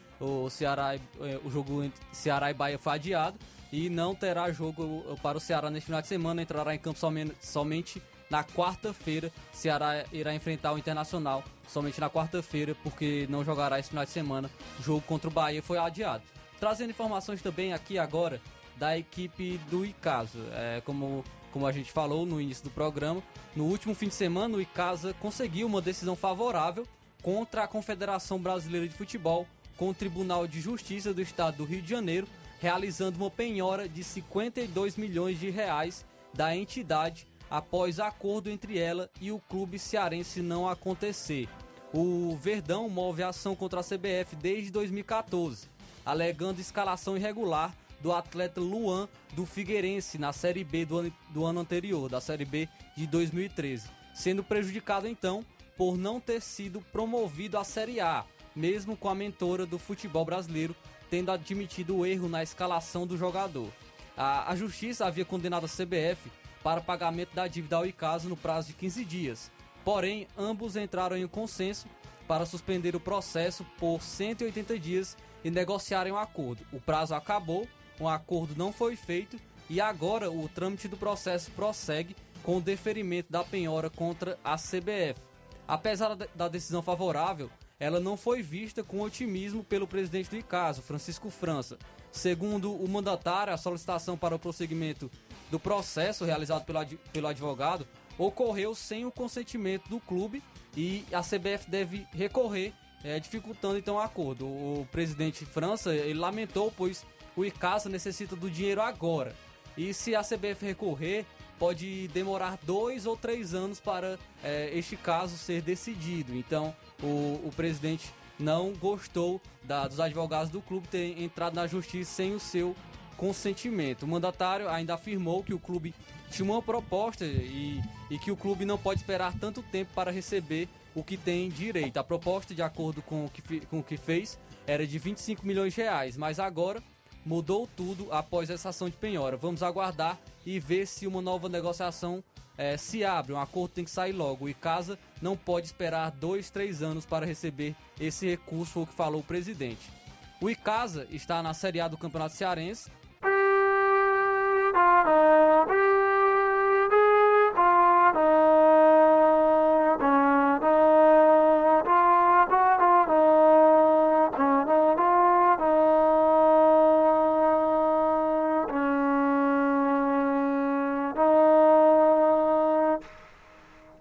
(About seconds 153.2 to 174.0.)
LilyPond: \new Staff \with { instrumentName = "trombone" } { \time 4/4 \tempo 4 = 97 g'2~ g'8 f'8 dis'4 | g'2 gis'4 f'4 | dis'2. cis'4 | dis'2 f'4 fis'8 f'8 |
dis'2 cis'8 dis'8 f'4 | dis'1~ | dis'4 cis'2.~ | cis'4 dis'2. | }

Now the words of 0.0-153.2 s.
O Ceará, eh, o jogo entre Ceará e Bahia foi adiado e não terá jogo eh, para o Ceará neste final de semana. Entrará em campo somente, somente na quarta-feira. Ceará irá enfrentar o Internacional somente na quarta-feira, porque não jogará esse final de semana. O jogo contra o Bahia foi adiado. Trazendo informações também aqui agora da equipe do Icasa. É, como, como a gente falou no início do programa, no último fim de semana o Icasa conseguiu uma decisão favorável contra a Confederação Brasileira de Futebol com o Tribunal de Justiça do Estado do Rio de Janeiro, realizando uma penhora de 52 milhões de reais da entidade após acordo entre ela e o clube cearense não acontecer. O Verdão move ação contra a CBF desde 2014, alegando escalação irregular do atleta Luan do Figueirense na Série B do ano, do ano anterior, da Série B de 2013, sendo prejudicado então por não ter sido promovido à Série A, mesmo com a mentora do futebol brasileiro tendo admitido o erro na escalação do jogador. A, a justiça havia condenado a CBF para pagamento da dívida ao Icasa no prazo de 15 dias. Porém, ambos entraram em um consenso para suspender o processo por 180 dias e negociarem um acordo. O prazo acabou, um acordo não foi feito e agora o trâmite do processo prossegue com o deferimento da penhora contra a CBF. Apesar da- decisão favorável, ela não foi vista com otimismo pelo presidente do ICASO, Francisco França. Segundo o mandatário, a solicitação para o prosseguimento do processo realizado pelo, ad- pelo advogado ocorreu sem o consentimento do clube e a CBF deve recorrer, eh, dificultando então o acordo. O, presidente França ele lamentou, pois o ICASA necessita do dinheiro agora. E se a CBF recorrer, pode demorar dois ou três anos para eh, este caso ser decidido. Então, o, o presidente não gostou da- dos advogados do clube ter entrado na justiça sem o seu consentimento. O mandatário ainda afirmou que o clube tinha uma proposta e, e que o clube não pode esperar tanto tempo para receber o que tem direito. A proposta, de acordo com o que, com o que fez, era de 25 milhões de reais, mas agora mudou tudo após essa ação de penhora. Vamos aguardar e ver se uma nova negociação eh, se abre. Um acordo tem que sair logo. O Icasa não pode esperar dois, três anos para receber esse recurso, foi o que falou o presidente. O Icasa está na Série A do Campeonato Cearense.